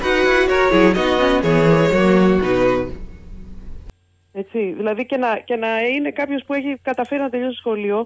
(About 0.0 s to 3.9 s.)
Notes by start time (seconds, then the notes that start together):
0.00 D#4 F#4 B4 F#5
0.25 E4
0.47 F#4 A#4 C#5
0.70 F#3 E4 G#4
0.93 B3 D#4 F#4 D#5
1.18 C#4
1.41 E3 B3 G#4 C#5
1.69 A#3
1.82 G#3
1.91 F#3 A#3 F#4
2.41 B2 D#4 B4